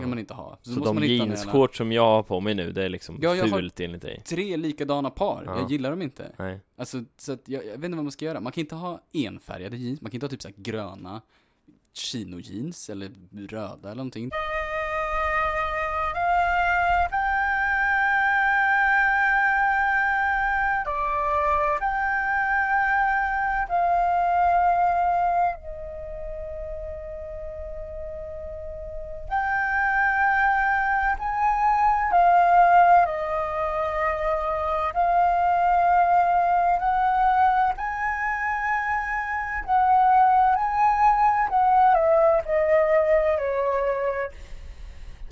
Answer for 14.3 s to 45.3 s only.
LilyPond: \new Staff \with { instrumentName = "flute" } { \time 4/4 \tempo 4 = 64 dis''2 f''4 g''4~ | g''2. d''4 | g''2 f''2 | dis''1 |
g''2 gis''4 f''4 | dis''2 f''2 | fis''4 gis''2 fis''4 | gis''4 fis''8 e''8 dis''4 cis''4 | }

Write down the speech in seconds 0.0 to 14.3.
kan man inte ha. Så, måste de jeansshorts som jag har på mig nu, det är liksom Ja, jag har- fult enligt dig? Tre likadana par, Ja. jag gillar dem inte. Nej. Alltså, så att jag, jag vet inte vad man ska göra. Man kan inte ha enfärgade jeans, man kan inte ha typ så här gröna chino-jeans eller röda eller någonting.